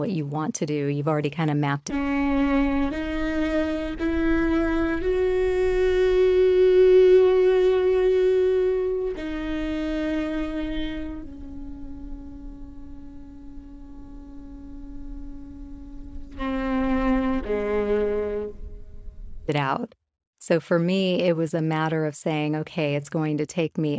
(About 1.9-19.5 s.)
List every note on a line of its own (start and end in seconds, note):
1.90 2.91 C#4
2.91 3.95 D#4
3.99 5.01 E4
5.01 9.15 F#4
9.16 11.22 D#4
11.22 16.37 C#4
16.37 17.41 C4
17.45 18.48 G#3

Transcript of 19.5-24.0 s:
it out. So for me, it was a matter of saying, okay, it's going to take me